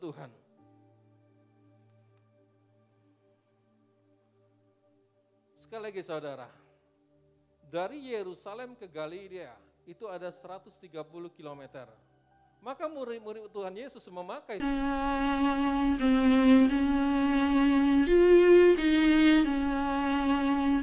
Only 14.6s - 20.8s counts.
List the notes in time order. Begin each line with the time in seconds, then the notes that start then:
14.60 C#4
15.99 C4
16.69 C#4
18.07 F4
18.77 D#4
19.44 C#4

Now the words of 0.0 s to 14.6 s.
Tuhan, Sekali lagi saudara, dari Yerusalem ke Galilea itu ada 130 kilometer. Maka murid-murid Tuhan Yesus memakai